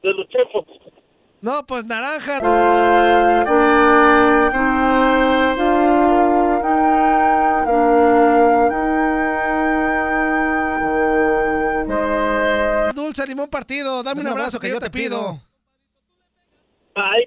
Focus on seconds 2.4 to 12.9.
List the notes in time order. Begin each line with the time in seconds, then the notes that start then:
2.40 A3 F4 C5 F5
3.44 A#3 D4 D5 G5
4.51 C4 D#4 C5
5.55 D4 F4 F5
6.08 A#4
6.61 D#4 G5
7.65 A#3 D4 F5
8.69 D#4 G5
10.81 D#3
11.86 G#3 C5 D#5